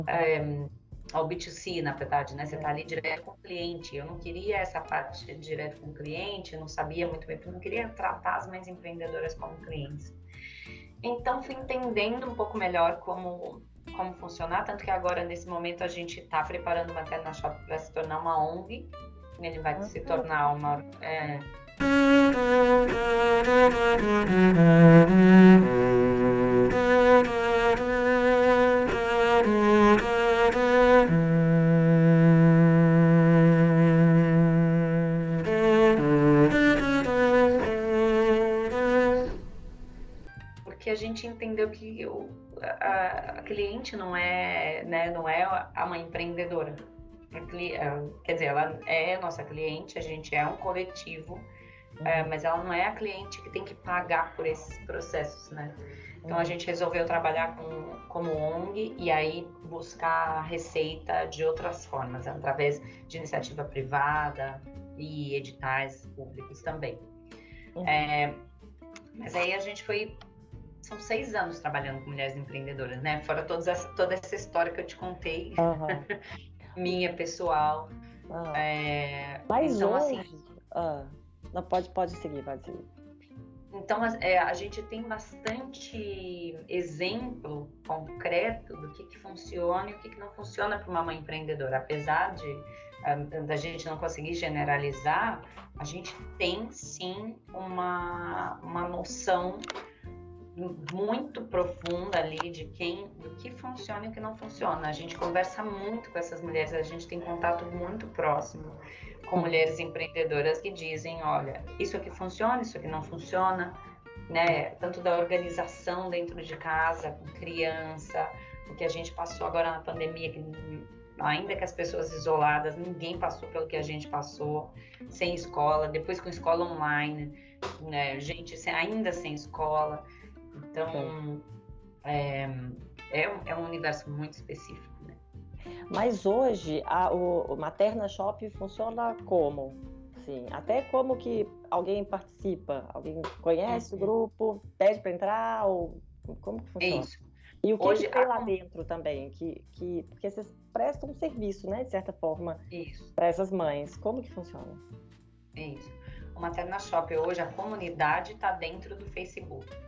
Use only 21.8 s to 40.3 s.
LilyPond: \new Staff \with { instrumentName = "cello" } { \time 4/4 \tempo 4 = 110 cis'4 b4 ais4 b8 ais8 | gis8 fis8 e4 fis4 b,4~ | b,4 b4 ais4 b4~ | b4 ais4 gis4 ais4 |
b4 e2.~ | e1~ | e4 a4 d4 d'8 cis'8 | b4 a2 b4 | }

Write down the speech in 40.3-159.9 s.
porque a gente entendeu que o, a, a, cliente não é, né, não é a mãe empreendedora. quer dizer, ela é nossa cliente, a gente é um coletivo, é, mas ela não é a cliente que tem que pagar por esses processos, né? Então a uhum. gente resolveu trabalhar com, como ONG e aí buscar receita de outras formas, através de iniciativa privada e editais públicos também. Uhum. É, mas aí a gente foi são seis anos trabalhando com mulheres empreendedoras, né? Fora todas essa, toda essa história que eu te contei, uhum. minha pessoal. Uhum. É, Mas então, hoje, assim, ah, não pode, pode seguir, pode seguir. Então, é, a gente tem bastante exemplo concreto do que, que funciona e o que, que não funciona para uma mãe empreendedora. Apesar de uh, da gente não conseguir generalizar, a gente tem sim uma, uma noção muito profunda ali de quem, do que funciona e o que não funciona. A gente conversa muito com essas mulheres, a gente tem contato muito próximo com mulheres empreendedoras que dizem, olha, isso aqui funciona, isso aqui não funciona, né? Tanto da organização dentro de casa, com criança, o que a gente passou agora na pandemia, que ainda que as pessoas isoladas, ninguém passou pelo que a gente passou, sem escola, depois com escola online, né? Gente sem, ainda sem escola. Então, é, é, um, é um universo muito específico, né? Mas hoje a, o, o Materna Shop funciona como? Sim, até como que alguém participa? Alguém conhece o grupo, pede para entrar ou como que funciona? Isso. E o que, Hoje, que tem a... lá dentro também? Que, que, porque vocês prestam um serviço, né, de certa forma, para essas mães. Como que funciona? Isso. O Materna Shop hoje, a comunidade está dentro do Facebook.